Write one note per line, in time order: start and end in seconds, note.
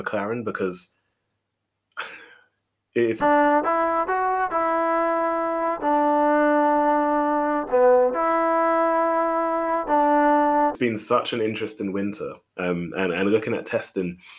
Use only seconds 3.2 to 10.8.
3.20 3.64 D4
3.64 4.07 E4
4.07 4.51 F#4
4.51 5.81 E4
5.81 7.67 D4
7.70 8.13 B3
8.13 9.87 E4
9.87 10.74 D4